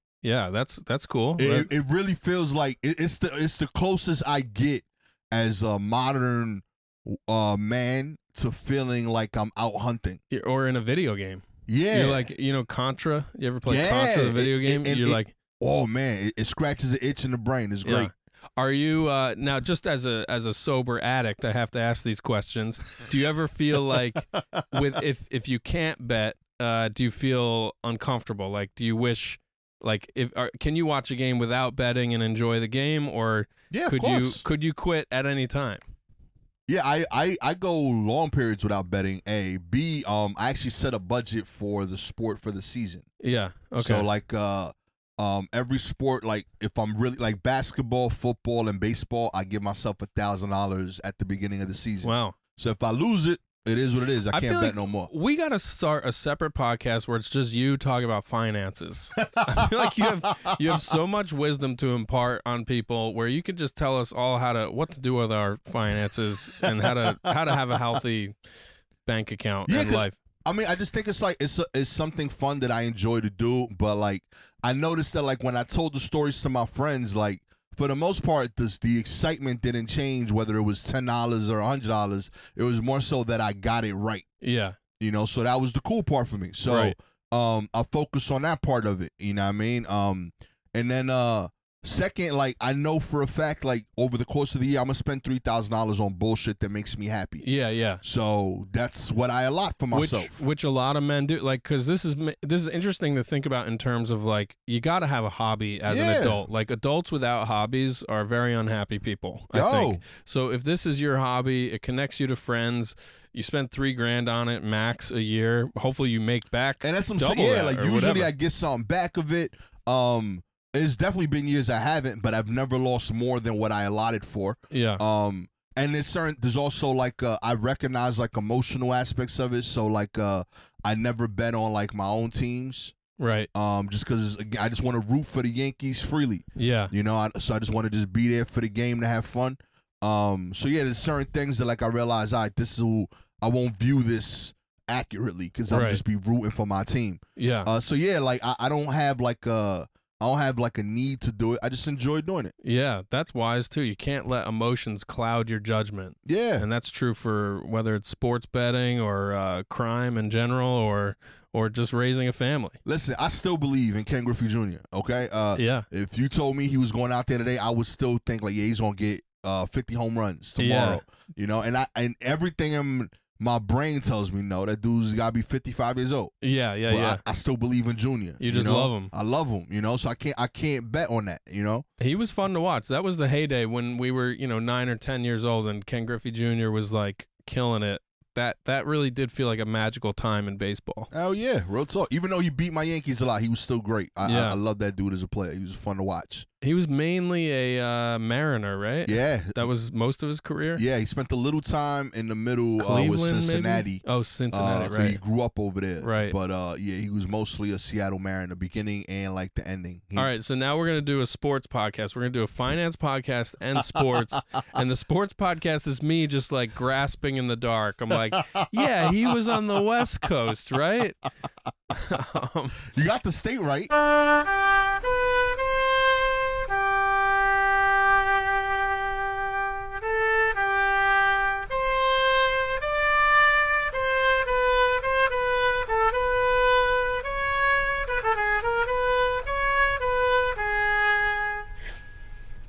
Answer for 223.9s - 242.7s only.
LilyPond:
\new Staff \with { instrumentName = "oboe" } { \time 4/4 \tempo 4 = 108 d'4 g'4 b'4 c''4~ | c''4 g'2.~ | g'2. a'4 | g'2 c''2 |
d''2 c''4 b'4 | c''8 b'4 a'8 b'2 | cis''4. b'16 a'16 gis'8 ais'8 b'4 | cis''4 b'4 gis'2 | }